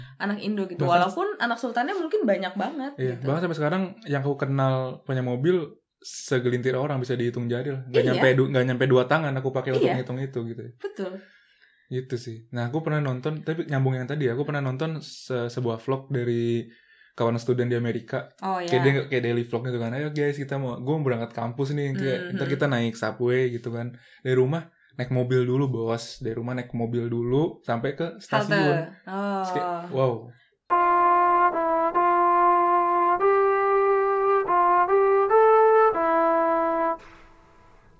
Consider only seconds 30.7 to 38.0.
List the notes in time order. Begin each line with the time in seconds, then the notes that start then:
30.70 F4
31.52 E4
31.94 F4
33.20 G4
34.47 F4
34.88 G4
35.29 A4
35.94 E4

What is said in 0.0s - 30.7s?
anak Indo gitu. Bahkan- walaupun anak sultannya mungkin banyak banget iya gitu. bahkan sampai sekarang yang aku kenal punya mobil segelintir orang bisa dihitung jari lah nggak Iya. nyampe nggak nyampe dua tangan aku pakai untuk Iya. ngitung itu gitu betul Gitu sih. Nah, aku pernah nonton, tapi nyambung yang tadi, aku pernah nonton se- sebuah vlog dari kawan student di Amerika. oh ya Kayak dia kayak daily vlog gitu kan. Ayo guys, kita mau gue mau berangkat kampus nih. Kayak Mhm. ntar kita naik subway gitu kan. Dari rumah naik mobil dulu, Bos. Dari rumah naik mobil dulu sampai ke stasiun. halte Terus kayak, oh wow.